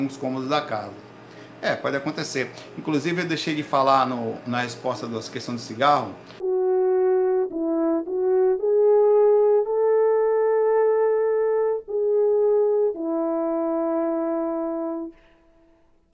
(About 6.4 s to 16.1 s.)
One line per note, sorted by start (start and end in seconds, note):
6.40 7.49 F#4
7.50 8.05 E4
8.06 8.59 F#4
8.59 9.65 G#4
9.65 11.83 A4
11.87 12.94 G#4
12.94 15.12 E4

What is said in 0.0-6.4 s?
em uns cômodos da casa. É, pode acontecer. Inclusive, eu deixei de falar no, na resposta da questão do cigarro